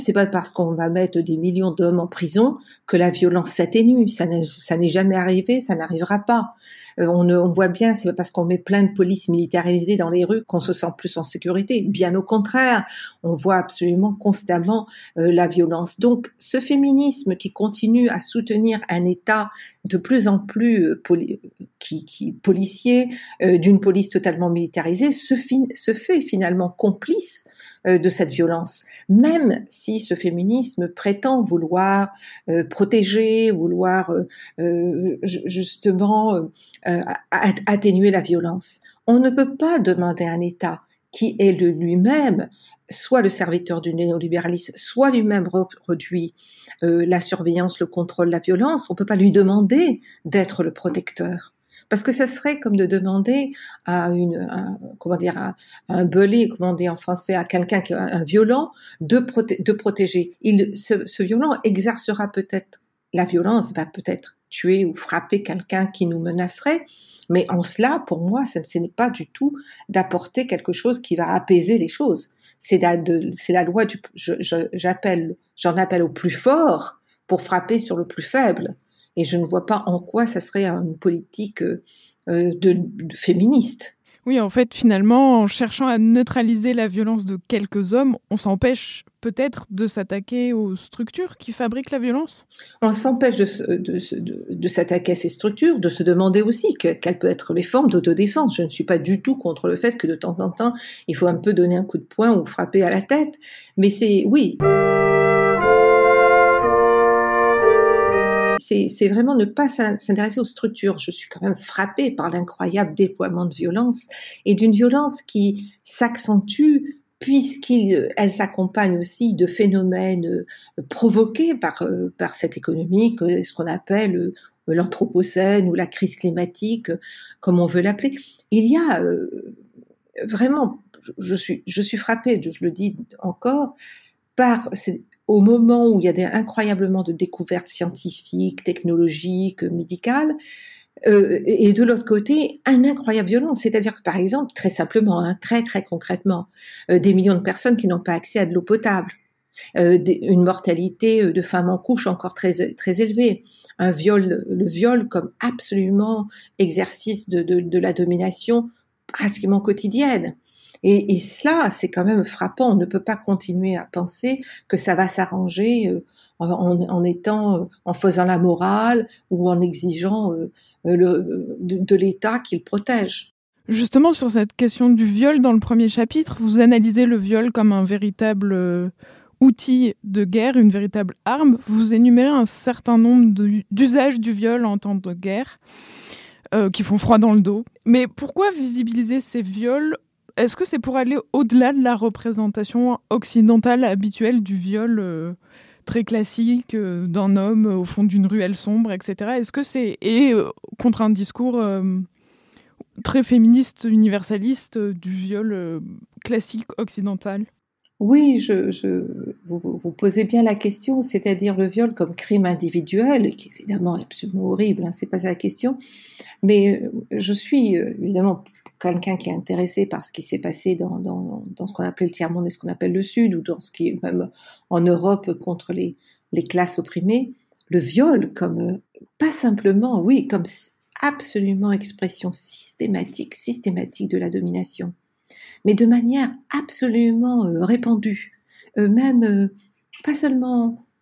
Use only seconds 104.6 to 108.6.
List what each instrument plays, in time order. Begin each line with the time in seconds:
104.60 tuba G3, trombone G4, horn A#4, trumpet E5
105.56 tuba A3, trombone F4, horn C5, trumpet F5
106.61 tuba A#3, horn A#4, trumpet D5
107.60 tuba A3, trombone G4
108.08 tuba G3, trumpet D#5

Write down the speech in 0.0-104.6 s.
c'est pas parce qu'on va mettre des millions d'hommes en prison que la violence s'atténue. Ça n'est jamais arrivé, ça n'arrivera pas. Euh, on, voit bien, c'est parce qu'on met plein de polices militarisées dans les rues qu'on se sent plus en sécurité. Bien au contraire, on voit absolument constamment euh, la violence. Donc, ce féminisme qui continue à soutenir un État de plus en plus qui, qui, policier, d'une police totalement militarisée, se, se fait finalement complice euh, de cette violence, même si ce féminisme prétend vouloir euh, protéger, vouloir euh, justement atténuer la violence. On ne peut pas demander à un État qui est lui-même soit le serviteur du néolibéralisme, soit lui-même reproduit la surveillance, le contrôle, la violence, on ne peut pas lui demander d'être le protecteur. Parce que ça serait comme de demander à une, comment dire, à, un belé, comment on dit en français, à quelqu'un qui un violent, de, protéger. Il, ce violent exercera peut-être la violence, va peut-être tuer ou frapper quelqu'un qui nous menacerait, mais en cela, pour moi, ce n'est pas du tout d'apporter quelque chose qui va apaiser les choses. C'est la, loi du, j'appelle, j'en appelle au plus fort pour frapper sur le plus faible. Et je ne vois pas en quoi ça serait une politique euh, de, féministe. Oui, en fait, finalement, en cherchant à neutraliser la violence de quelques hommes, on s'empêche peut-être de s'attaquer aux structures qui fabriquent la violence? On s'empêche de, s'attaquer à ces structures, de se demander aussi quelles peuvent être les formes d'autodéfense. Je ne suis pas du tout contre le fait que de temps en temps, il faut un peu donner un coup de poing ou frapper à la tête. Mais c'est, oui,